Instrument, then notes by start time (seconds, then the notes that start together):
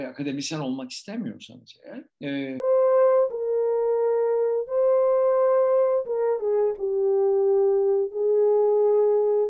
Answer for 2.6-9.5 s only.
horn
2.60 C5
3.30 A#4
4.67 C5
6.06 A#4
6.39 G#4
6.78 G4
8.11 G#4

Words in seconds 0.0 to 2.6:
ve akademisyen olmak istemiyorsanız eğer e,